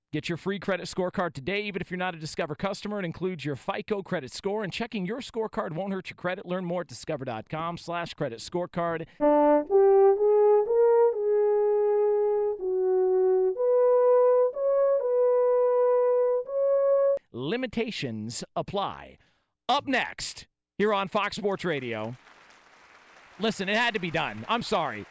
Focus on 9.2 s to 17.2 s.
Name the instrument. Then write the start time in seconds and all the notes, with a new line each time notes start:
horn
9.20 D4
9.69 G4
10.16 G#4
10.66 A#4
11.12 G#4
12.59 F#4
13.55 B4
14.53 C#5
15.00 B4
16.45 C#5